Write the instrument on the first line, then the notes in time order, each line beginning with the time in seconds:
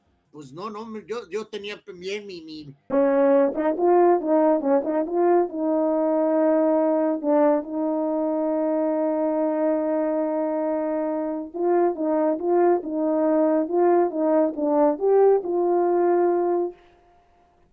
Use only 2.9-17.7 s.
horn
2.90 C#4
3.54 D#4
3.77 F4
4.20 D#4
4.60 C#4
4.83 D#4
5.06 F4
5.49 D#4
7.21 D4
7.63 D#4
11.54 F4
11.95 D#4
12.38 F4
12.83 D#4
13.68 F4
14.10 D#4
14.56 D4
14.98 G4
15.43 F4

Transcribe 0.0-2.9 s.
pues no, no, yo, yo tenía bien mi, mi,